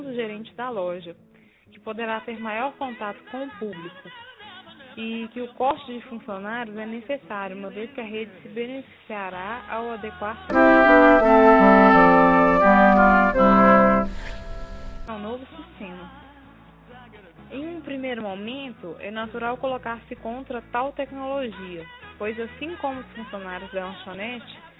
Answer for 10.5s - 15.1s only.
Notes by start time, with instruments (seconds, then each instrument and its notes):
10.50 bassoon C4, clarinet E4, oboe G4, flute E5
10.83 bassoon B3, clarinet D4
11.19 bassoon A3, clarinet C4, oboe A4
11.58 bassoon G3
11.92 bassoon F3, flute D5
12.60 bassoon G3, clarinet B3, oboe G4
12.96 oboe F4
13.32 bassoon C3, clarinet G3, oboe E4, flute C5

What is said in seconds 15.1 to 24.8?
ao novo sistema. Em um primeiro momento, é natural colocar-se contra tal tecnologia, pois assim como os funcionários da lanchonete,